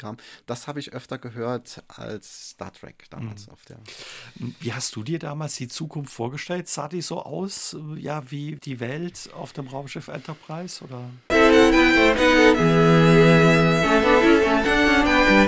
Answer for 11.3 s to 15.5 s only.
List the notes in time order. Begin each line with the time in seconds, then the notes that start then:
11.30 C4 E4 A4 E5
11.52 F#5
11.71 B3 B4 G5
11.95 A3 C5
12.15 B3 D#4 B4 F#5
12.36 A4
12.54 E3 B3 G#4 E5
13.80 A3 C#4 A4
14.03 B3 D4
14.20 C#4 E4
14.42 A3 C#4
14.63 D4 F#5
14.86 C#4
15.05 B3 B4 G5
15.29 G3